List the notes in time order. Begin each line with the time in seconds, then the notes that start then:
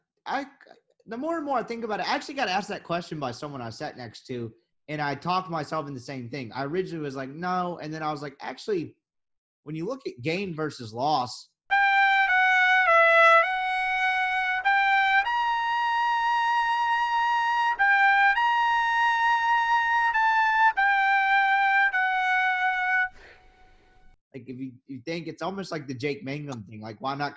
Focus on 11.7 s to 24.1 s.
11.70 G5
12.28 F#5
12.86 E5
13.43 F#5
14.64 G5
15.25 A#5
17.78 G5
18.35 A#5
20.13 A5
20.76 G5
21.92 F#5